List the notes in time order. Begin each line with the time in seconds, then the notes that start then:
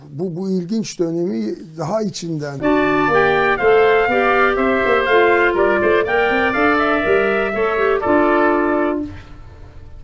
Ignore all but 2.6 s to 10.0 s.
2.60 D4 F#4 D5 A5
3.07 A#3 G4
3.13 G5
3.57 A3 A4 C5 F5
4.07 B3 G4 D5
4.55 C4 C5 E5
4.85 A#3
5.05 A3 F4 F5
5.54 G3 A#4 D5
5.82 A3 C5
6.04 A#3 A#4 D5 G5
6.29 C4
6.53 D4 A4 F5
6.78 E5
7.01 G3 A#4
7.53 A3 A4 C#5
7.77 G4
8.00 D4 F4 A4 D5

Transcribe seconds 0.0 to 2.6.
bu bu ilginç dönemi daha içinden